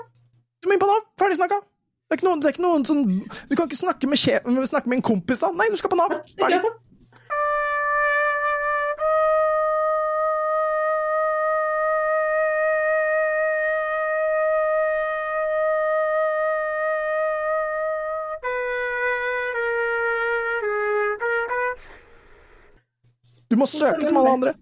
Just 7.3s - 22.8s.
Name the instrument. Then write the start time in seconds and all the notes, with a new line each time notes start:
trumpet
7.30 D5
8.98 D#5
18.42 B4
19.53 A#4
20.61 G#4
21.20 A#4
21.49 B4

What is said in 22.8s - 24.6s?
Ja. Du må søke som alle andre.